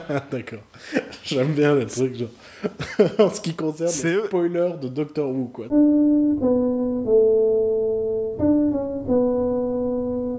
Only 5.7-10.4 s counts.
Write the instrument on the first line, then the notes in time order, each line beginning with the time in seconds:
tuba
5.70 D4
6.40 B3
7.05 A3
8.38 D4
8.71 C#4
9.07 B3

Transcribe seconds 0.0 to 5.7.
D'accord. J'aime bien le truc, genre. en ce qui concerne C'est les spoilers de Doctor Who, quoi.